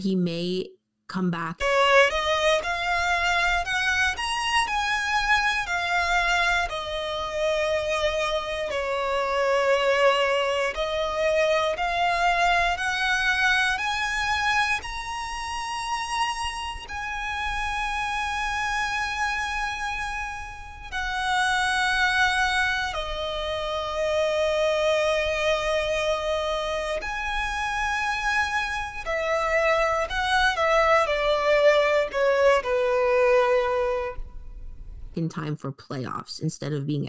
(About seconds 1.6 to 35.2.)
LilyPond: \new Staff \with { instrumentName = "violin" } { \time 4/4 \tempo 4 = 59 cis''8 dis''8 f''4 fis''8 ais''8 gis''4 | f''4 dis''2 cis''4~ | cis''4 dis''4 f''4 fis''4 | gis''4 ais''2 gis''4~ |
gis''2. fis''4~ | fis''4 dis''2.~ | dis''4 gis''2 e''4 | fis''8 e''8 d''4 cis''8 b'4. | }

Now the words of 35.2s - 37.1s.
in time for playoffs instead of being